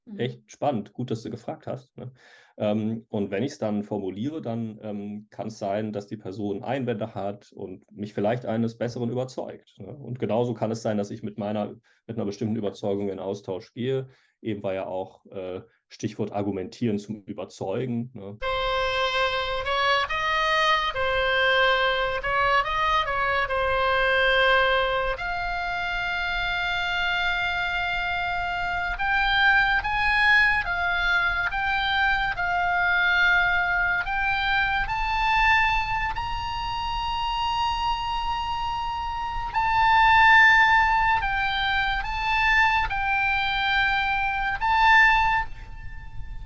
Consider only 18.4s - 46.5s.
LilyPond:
\new Staff \with { instrumentName = "oboe" } { \time 4/4 \tempo 4 = 71 c''4. cis''8 dis''4 c''4~ | c''8 cis''8 dis''8 cis''8 c''2 | f''1~ | f''8 g''4 gis''4 f''4 g''8~ |
g''8 f''2 g''4 a''8~ | a''4 ais''2.~ | ais''4 a''2 g''4 | a''4 g''2 a''4 | }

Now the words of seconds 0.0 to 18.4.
Mhm. Echt spannend, gut, dass du gefragt hast. Ne? Ähm, und wenn ich es dann formuliere, dann ähm, kann es sein, dass die Person Einwände hat und mich vielleicht eines Besseren überzeugt. Ne? Und genauso kann es sein, dass ich mit meiner, mit einer bestimmten Überzeugung in Austausch gehe. Eben war ja auch äh, Stichwort Argumentieren zum Überzeugen, ne?